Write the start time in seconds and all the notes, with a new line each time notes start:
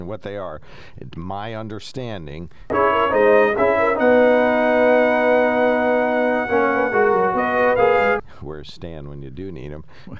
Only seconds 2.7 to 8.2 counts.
2.70 C#4 E4 G#4 C#5
2.92 A#4
3.09 G#3 D#4 C5 D#5
3.55 C#4 E4 G#4 E5
3.79 A#4
3.95 B3 D#4 B4 F#5
6.49 A#3 C#4 C#5
6.74 B4
6.91 G#3 F#4 A#4
7.13 F#3
7.33 B3 B4 D#5
7.76 A#3 G#4 F5
7.98 G#3